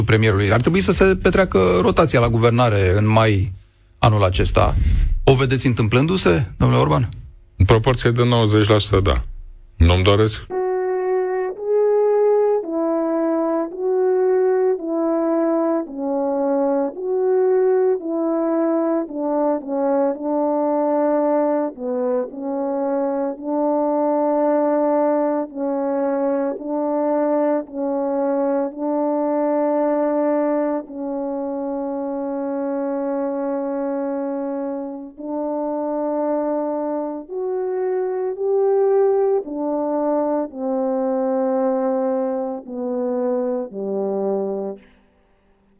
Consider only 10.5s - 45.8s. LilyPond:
\new Staff \with { instrumentName = "horn" } { \time 4/4 \tempo 4 = 56 fis'4 gis'4 e'4 fis'4 | e'4 cis'4 fis'4 e'4 | d'8 cis'8 d'4. b8 cis'4 | d'2 cis'4 d'4 |
cis'4 d'2 cis'4~ | cis'2. d'4~ | d'4 fis'4 g'4 d'4 | c'2 b4 g4 | }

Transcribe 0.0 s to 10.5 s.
premierului. Ar trebui să se petreacă rotația la guvernare în mai anul acesta. O vedeți întâmplându-se, domnule Orban? În proporție de 90%, da. Nu-mi doresc